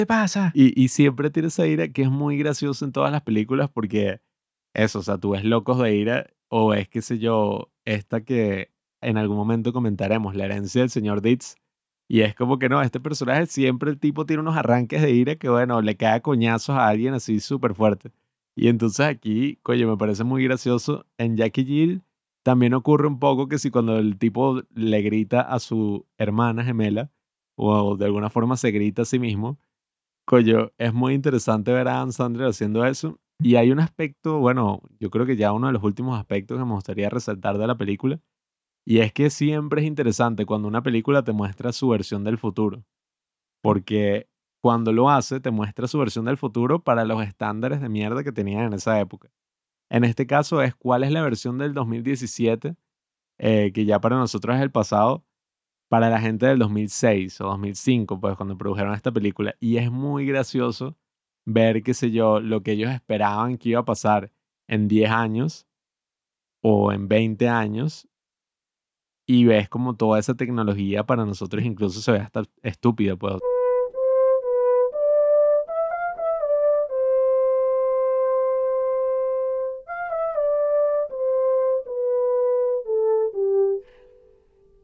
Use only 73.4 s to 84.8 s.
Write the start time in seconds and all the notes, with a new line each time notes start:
73.40 B4
73.93 C5
74.42 B4
74.92 D5
75.67 E5
75.90 F5
76.17 E5
76.40 D5
76.89 C5
79.86 F5
80.11 E5
80.35 D5
81.10 C5
81.85 B4
82.85 A4
83.33 G4